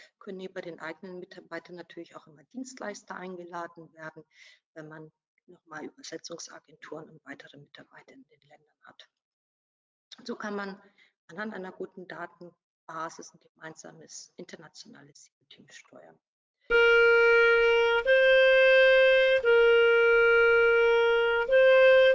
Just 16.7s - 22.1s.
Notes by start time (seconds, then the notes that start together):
16.70 A#4
18.05 C5
19.43 A#4
21.47 C5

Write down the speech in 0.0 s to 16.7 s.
können über den eigenen Mitarbeitern natürlich auch immer Dienstleister eingeladen werden, wenn man nochmal Übersetzungsagenturen und weitere Mitarbeiter in den Ländern hat. So kann man anhand einer guten Datenbasis ein gemeinsames internationales Team steuern.